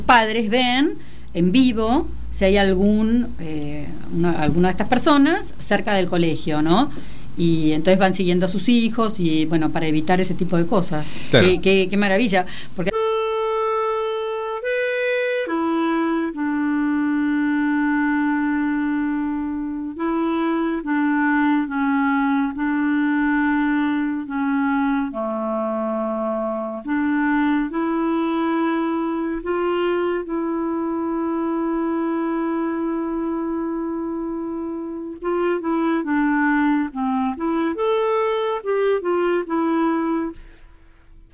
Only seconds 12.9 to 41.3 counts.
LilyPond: \new Staff \with { instrumentName = "clarinet" } { \time 4/4 \tempo 4 = 70 a'2 b'4 e'4 | d'1~ | d'16 e'4 d'4 cis'4 d'8.~ | d'4~ d'16 cis'4 a4.~ a16~ |
a16 d'4 e'2 f'8.~ | f'16 e'2.~ e'8.~ | e'2 f'8 e'8 d'4 | c'8 e'8 a'4 g'8 f'8 e'4 | }